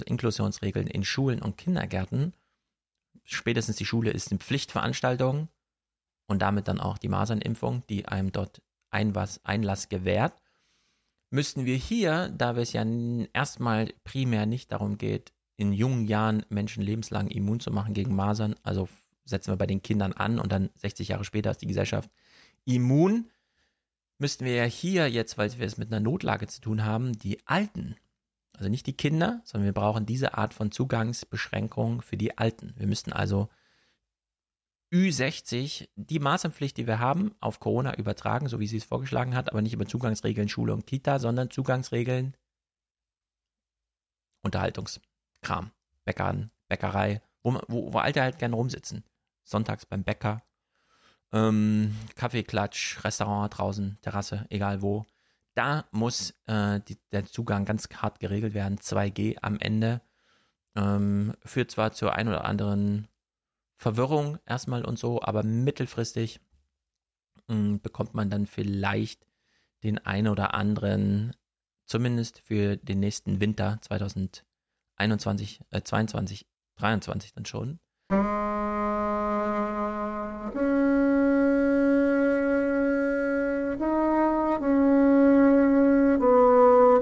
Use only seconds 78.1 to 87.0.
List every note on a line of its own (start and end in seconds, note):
78.10 80.51 G#3
80.53 83.78 C#4
83.78 84.59 D#4
84.60 86.19 C#4
86.19 87.00 B3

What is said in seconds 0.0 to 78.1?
und Inklusionsregeln in Schulen und Kindergärten, spätestens die Schule ist eine Pflichtveranstaltung und damit dann auch die Masernimpfung, die einem dort Einlass, Einlass gewährt, müssten wir hier, da es ja erstmal primär nicht darum geht, in jungen Jahren Menschen lebenslang immun zu machen gegen Masern, also setzen wir bei den Kindern an und dann 60 Jahre später ist die Gesellschaft immun, müssten wir ja hier jetzt, weil wir es mit einer Notlage zu tun haben, die Alten, also nicht die Kinder, sondern wir brauchen diese Art von Zugangsbeschränkung für die Alten. Wir müssten also Ü60 die Maßnahmenpflicht, die wir haben, auf Corona übertragen, so wie sie es vorgeschlagen hat, aber nicht über Zugangsregeln Schule und Kita, sondern Zugangsregeln Unterhaltungskram, Bäckern, Bäckerei, wo, wo, wo Alte halt gerne rumsitzen. Sonntags beim Bäcker, ähm, Kaffeeklatsch, Restaurant draußen, Terrasse, egal wo. Da muss äh, die, der Zugang ganz hart geregelt werden. 2G am Ende ähm, führt zwar zur ein oder anderen Verwirrung erstmal und so, aber mittelfristig mh, hm, bekommt man dann vielleicht den ein oder anderen, zumindest für den nächsten Winter 2021, äh, 22, 23 dann schon,